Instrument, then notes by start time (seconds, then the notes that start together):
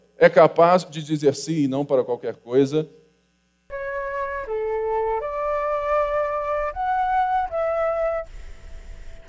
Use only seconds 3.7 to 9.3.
flute
3.70 C#5
4.47 A4
5.20 D5
6.72 F#5
7.49 E5